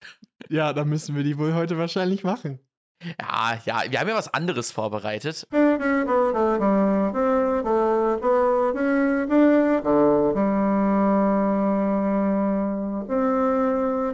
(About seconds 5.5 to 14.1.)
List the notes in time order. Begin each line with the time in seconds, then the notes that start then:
5.52 D4
5.78 C#4
6.06 B3
6.33 A3
6.58 G3
7.12 C4
7.63 A3
8.21 B3
8.73 C#4
9.28 D4
9.83 D3
10.34 G3
13.08 C4